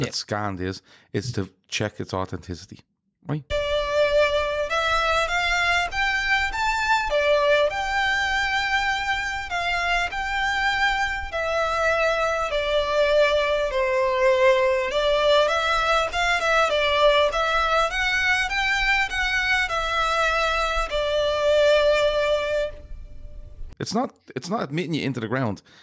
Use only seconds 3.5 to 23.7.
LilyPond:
\new Staff \with { instrumentName = "violin" } { \time 4/4 \tempo 4 = 100 d''2 e''4 f''4 | g''4 a''4 d''4 g''4~ | g''2 f''4 g''4~ | g''4 e''2 d''4~ |
d''4 c''2 d''4 | e''4 f''8 e''8 d''4 e''4 | fis''4 g''4 fis''4 e''4~ | e''4 d''2. | }